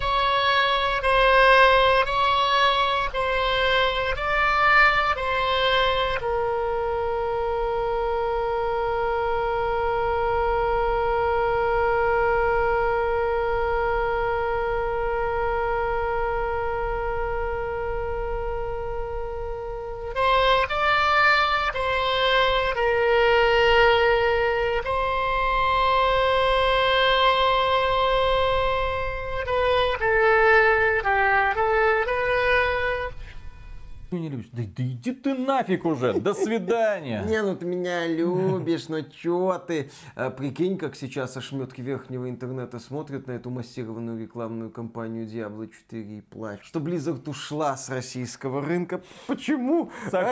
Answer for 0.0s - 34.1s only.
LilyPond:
\new Staff \with { instrumentName = "oboe" } { \time 4/4 \tempo 4 = 58 cis''4 c''4 cis''4 c''4 | d''4 c''4 ais'2~ | ais'1~ | ais'1~ |
ais'2.~ ais'8 c''8 | d''4 c''4 ais'2 | c''1~ | c''8 b'8 a'4 g'8 a'8 b'4 | }